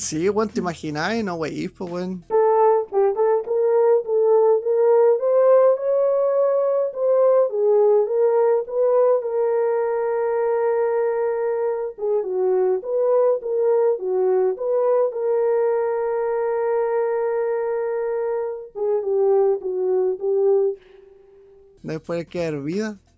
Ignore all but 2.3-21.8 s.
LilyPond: \new Staff \with { instrumentName = "horn" } { \time 4/4 \tempo 4 = 104 a'4 g'8 a'8 ais'4 a'4 | ais'4 c''4 cis''2 | c''4 gis'4 ais'4 b'4 | ais'1~ |
ais'8. gis'8 fis'4 b'4 ais'8.~ | ais'16 fis'4 b'4 ais'4.~ ais'16~ | ais'1~ | ais'8 gis'8 g'4 fis'4 g'4 | }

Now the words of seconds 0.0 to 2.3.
Sí, weón, te imagináis, no, wey, pues, weón.